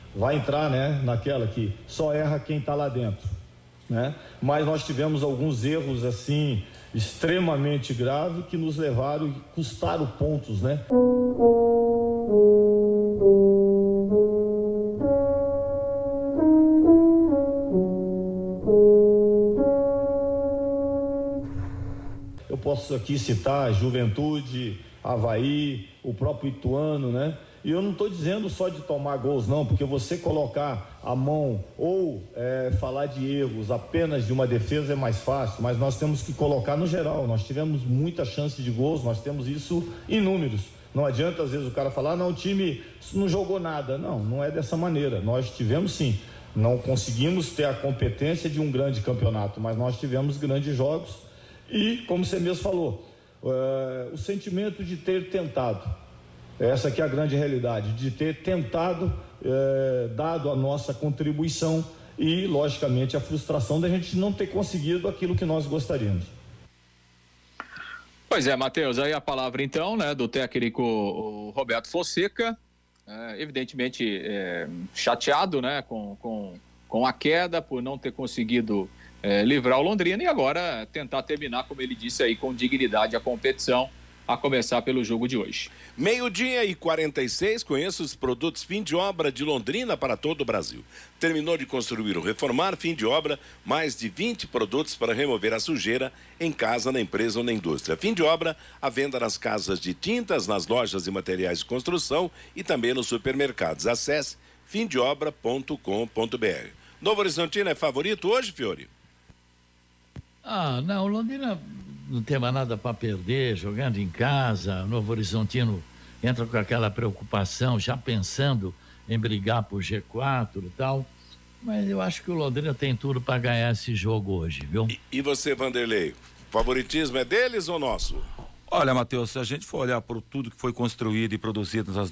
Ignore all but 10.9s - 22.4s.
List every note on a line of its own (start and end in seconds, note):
10.90 11.35 B3
11.38 12.27 A#3
12.27 13.18 G#3
13.19 14.08 G3
14.08 14.99 G#3
15.00 16.36 C#4
16.37 16.82 D#4
16.85 17.28 E4
17.28 17.70 C#4
17.70 18.61 F#3
18.65 19.56 G#3
19.57 21.38 C#4